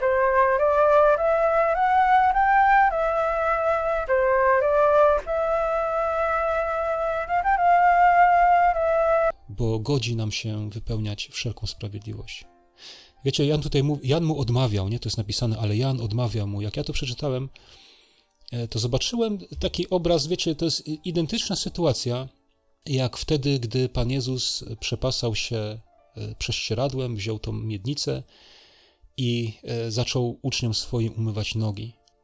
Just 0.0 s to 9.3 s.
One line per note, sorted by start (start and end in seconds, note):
0.00 0.58 C5
0.58 1.16 D5
1.17 1.74 E5
1.74 2.32 F#5
2.33 2.90 G5
2.90 4.06 E5
4.07 4.60 C5
4.60 5.19 D5
5.26 7.27 E5
7.27 7.41 F5
7.43 7.57 G5
7.57 8.73 F5
8.74 9.30 E5